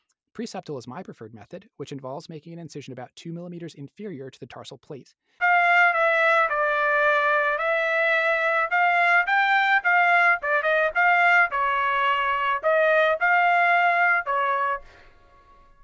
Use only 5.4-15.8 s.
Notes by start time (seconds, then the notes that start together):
5.40 F5
5.93 E5
6.49 D5
7.58 E5
8.70 F5
9.26 G5
9.83 F5
10.42 D5
10.62 D#5
10.95 F5
11.50 C#5
12.63 D#5
13.20 F5
14.25 C#5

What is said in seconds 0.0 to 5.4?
Preseptal is my preferred method, which involves making an incision about 2 millimeters inferior to the tarsal plate